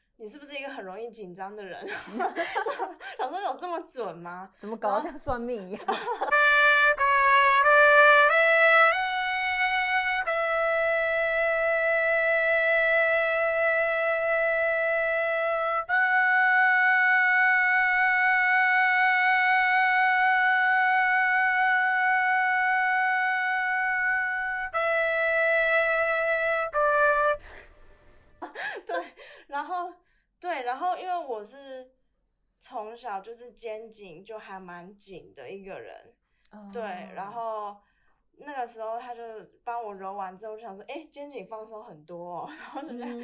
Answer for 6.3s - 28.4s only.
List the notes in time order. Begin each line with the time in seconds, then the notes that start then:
6.30 D5
6.97 C#5
7.63 D5
8.29 E5
8.92 F#5
10.26 E5
15.88 F#5
24.73 E5
26.73 D5